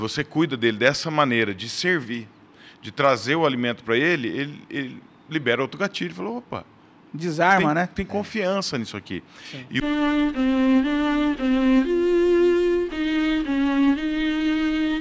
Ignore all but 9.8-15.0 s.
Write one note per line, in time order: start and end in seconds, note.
9.81 10.33 D4
10.34 10.83 C4
10.83 11.35 D4
11.38 11.84 C4
11.84 12.89 F4
12.91 13.44 D#4
13.45 13.96 C#4
13.96 15.00 D#4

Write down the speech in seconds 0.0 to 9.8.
você cuida dele dessa maneira, de servir, de trazer o alimento para ele, ele, ele libera outro gatilho e fala, opa, Desarma, tem, né? tem confiança nisso aqui. E